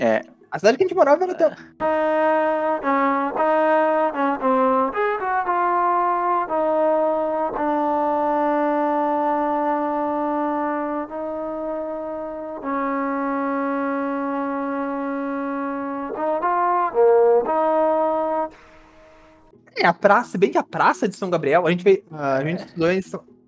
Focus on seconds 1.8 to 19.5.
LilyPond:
\new Staff \with { instrumentName = "trombone" } { \time 4/4 \tempo 4 = 115 dis'2 cis'4 dis'4~ | dis'8 cis'8 c'4 gis'8 fis'8 f'4~ | f'4 dis'2 d'4~ | d'1~ |
d'4.~ d'16 dis'2~ dis'16~ | dis'8. cis'2.~ cis'16~ | cis'2.~ cis'8 dis'8 | f'4 ais4 dis'2 | }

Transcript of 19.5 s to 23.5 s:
É, a praça, se bem que a praça de São Gabriel, a gente veio. A gente estudou em São,